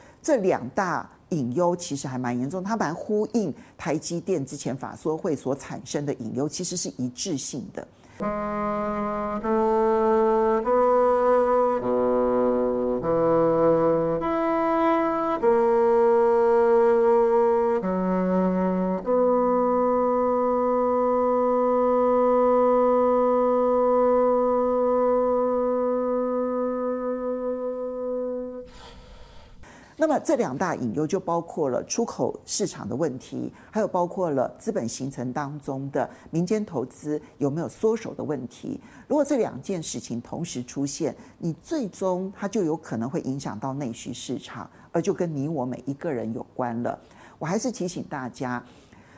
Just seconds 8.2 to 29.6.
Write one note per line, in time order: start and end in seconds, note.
8.20 9.40 G#3
9.42 10.62 A3
10.63 11.80 B3
11.80 13.00 B2
13.01 14.19 E3
14.19 15.39 E4
15.41 17.81 A#3
17.81 19.01 F#3
19.03 28.63 B3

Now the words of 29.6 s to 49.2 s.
那么这两大隐忧就包括了出口市场的问题，还有包括了资本形成当中的民间投资有没有缩手的问题。如果这两件事情同时出现，你最终它就有可能会影响到内需市场，而就跟你我每一个人有关了。我还是提醒大家，